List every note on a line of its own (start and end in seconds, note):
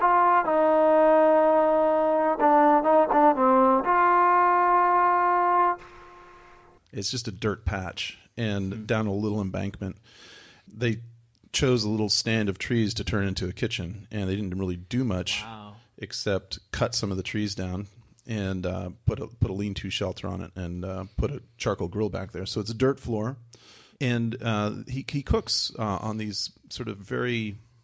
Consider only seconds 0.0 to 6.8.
0.00 0.45 F4
0.45 2.38 D#4
2.40 2.83 D4
2.83 3.07 D#4
3.12 3.35 D4
3.35 3.84 C4
3.84 5.78 F4